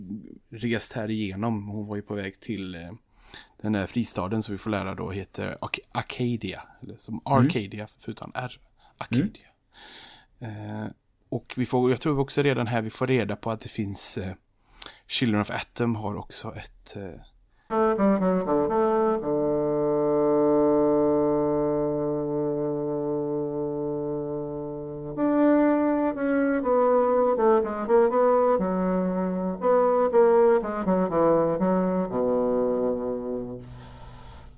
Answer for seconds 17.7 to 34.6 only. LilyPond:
\new Staff \with { instrumentName = "bassoon" } { \time 4/4 \tempo 4 = 121 a8 g8 fis8 d8 a4 d4~ | d1~ | d1~ | d2. d'4~ |
d'4 cis'4 b4. a8 | gis8 ais8 b4 fis2 | b4 ais4 gis8 fis8 e4 | fis4 b,2. | }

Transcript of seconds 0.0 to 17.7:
rest här igenom. Hon var ju på väg till den här fristaden som vi får lära då heter Ac- Arcadia. Eller som Arcadia förutom R. Arcadia. Eh, och vi får, jag tror också redan här vi får reda på att det finns Children of Atom har också ett, eh,